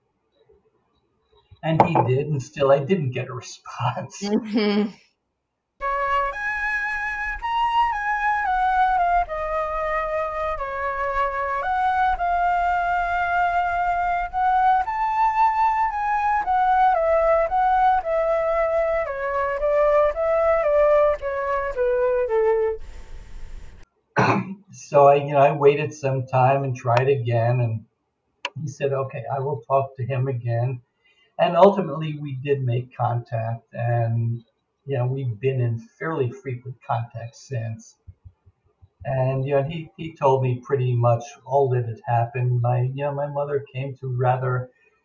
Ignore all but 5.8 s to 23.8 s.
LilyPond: \new Staff \with { instrumentName = "flute" } { \time 4/4 \tempo 4 = 113 cis''4 gis''2 ais''4 | gis''4 fis''4 f''8 dis''4.~ | dis''4 cis''2 fis''4 | f''1 |
fis''4 a''2 gis''4 | fis''4 e''4 fis''4 e''4~ | e''4 cis''4 d''4 e''4 | d''4 cis''4 b'4 a'4 | }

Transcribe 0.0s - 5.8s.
And he did, and still I didn't get a response. Mm-hmm.